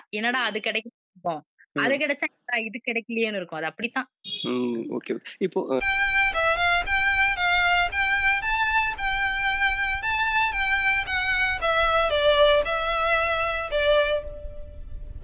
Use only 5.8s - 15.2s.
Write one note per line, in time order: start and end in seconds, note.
5.80 6.33 G5
6.33 6.57 E5
6.57 6.83 F5
6.86 7.36 G5
7.36 7.89 F5
7.91 8.41 G5
8.41 8.94 A5
8.98 10.02 G5
10.02 10.52 A5
10.52 11.04 G5
11.06 11.59 F#5
11.61 12.10 E5
12.10 12.62 D5
12.64 13.70 E5
13.71 14.23 D5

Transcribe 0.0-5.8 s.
என்னடா அது கிடைக்கும்? அது கிடைச்சா இது கிடைக்கலையேன்னு இருக்கும். அது அப்படித்தான் ஓகே இப்போ